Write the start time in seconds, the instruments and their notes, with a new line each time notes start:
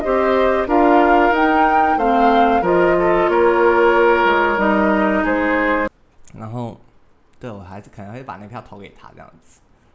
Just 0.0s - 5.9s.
0.00 bassoon C4, clarinet G4, oboe C5, flute D#5
0.66 bassoon D4, clarinet F4, oboe A#4, flute F5
1.30 bassoon D#4, clarinet D#4, flute G5
1.96 bassoon A3, clarinet C4, oboe C5, flute F5
2.61 bassoon F3, clarinet F4, oboe A#4, flute D#5
2.98 oboe A4
3.28 bassoon A#3, oboe A#4, flute C#5
4.24 bassoon G#3
4.57 bassoon G3, clarinet D#4, flute D#5
5.23 bassoon G#3, oboe G#4, flute C5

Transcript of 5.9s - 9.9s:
然后，对我还是可能会把那票投给他这样子。